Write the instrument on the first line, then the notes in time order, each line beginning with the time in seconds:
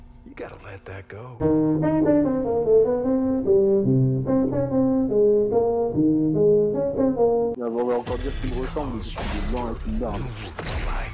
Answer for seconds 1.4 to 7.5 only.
tuba
1.40 D#3
1.82 D#4
2.05 D4
2.24 C4
2.44 A#3
2.64 A3
2.84 B3
3.03 C4
3.45 G3
3.84 C3
4.26 C4
4.51 C#4
4.70 C4
5.09 G#3
5.51 A#3
5.94 D#3
6.33 G#3
6.73 C#4
6.96 C4
7.16 A#3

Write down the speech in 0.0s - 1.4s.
You gotta let that go.